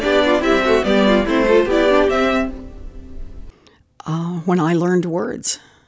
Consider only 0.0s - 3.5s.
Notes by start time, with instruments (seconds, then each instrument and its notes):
0.00 cello B3, viola D4, violin G4 D5
0.26 violin F4
0.40 viola G3, cello C4, violin E4 E5
0.64 viola A3, violin F#4
0.82 cello G3, viola B3, violin G4 D5
1.07 violin F4
1.25 cello A3, viola C4, violin E4 C5
1.47 viola F4, violin A4
1.65 cello B3, viola E4, violin G4 D5
1.89 viola D4
2.09 viola C4, cello C4, violin E5